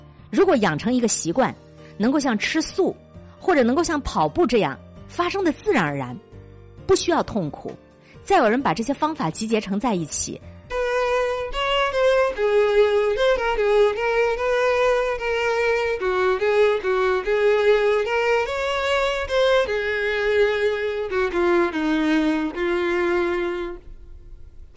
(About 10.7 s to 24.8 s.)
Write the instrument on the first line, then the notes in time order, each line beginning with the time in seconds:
violin
10.70 B4
11.53 C#5
11.92 C5
12.35 G#4
13.16 C5
13.36 A#4
13.57 G#4
13.95 A#4
14.36 B4
15.18 A#4
16.00 F#4
16.39 G#4
16.83 F#4
17.24 G#4
18.05 A#4
18.46 C#5
19.28 C5
19.66 G#4
21.10 F#4
21.32 F4
21.72 D#4
22.54 F4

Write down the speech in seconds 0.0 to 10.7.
如果养成一个习惯，能够像吃素或者能够像跑步这样发生的自然而然，不需要痛苦，再有人把这些方法集结成在一起，